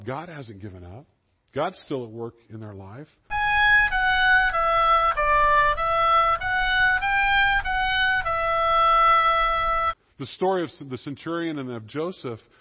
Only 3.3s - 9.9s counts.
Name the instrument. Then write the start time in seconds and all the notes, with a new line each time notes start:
oboe
3.30 G#5
3.91 F#5
4.52 E5
5.16 D5
5.76 E5
6.40 F#5
7.01 G5
7.64 F#5
8.25 E5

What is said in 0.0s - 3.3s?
God hasn't given up. God's still at work in their life.